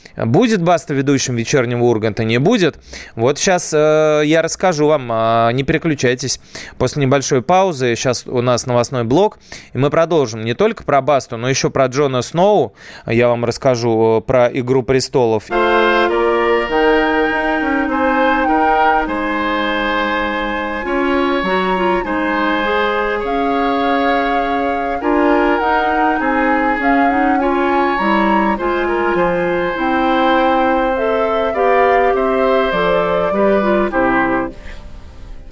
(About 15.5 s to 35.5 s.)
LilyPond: <<
  \new Staff \with { instrumentName = "flute" } { \time 4/4 \tempo 4 = 101 f''4 d''4 g''2 | gis''4 g''4 gis''2~ | gis''2 ais''4 gis''4~ | gis''4 f''2. |
gis''4 fis''4 gis''4 f''8 fis''8 | gis''4 ais''4 gis''2 | g''2 e''4 f''4 | e''4 d''2 c''4 | }
  \new Staff \with { instrumentName = "oboe" } { \time 4/4 c''4 ais'2. | c''4 ais'4 c''2~ | c''4 cis''2 c''4~ | c''4 cis''2. |
ais'2 gis'2 | cis''2 c''8 ais'8 c''4~ | c''2. d''4 | c''2 b'4 g'4 | }
  \new Staff \with { instrumentName = "clarinet" } { \time 4/4 f'2 dis'2~ | dis'1~ | dis'4 f'4 fis'8 f'8 dis'4 | gis'1 |
f'4 dis'2 cis'8 dis'8 | f'4 e'4 f'2 | e'2 a'4 g'4~ | g'4 a'4 g'8 f'8 e'4 | }
  \new Staff \with { instrumentName = "bassoon" } { \time 4/4 a4 ais4 dis4 dis'8 cis'8 | c'4 dis'4 gis2~ | gis4 cis'4 fis4 gis4~ | gis4 cis'2. |
d'4 dis'4 c'4 cis'4~ | cis'4 g4 gis4 f4 | c'2. b4 | c'4 f4 g4 c4 | }
>>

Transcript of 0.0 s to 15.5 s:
Будет Баста ведущим «Вечернего Урганта», не будет? Вот сейчас э, я расскажу вам, не переключайтесь. После небольшого небольшой паузы. Сейчас у нас новостной блок. И мы продолжим не только про Басту, но еще про Джона Сноу. Я вам расскажу э, про «Игру престолов».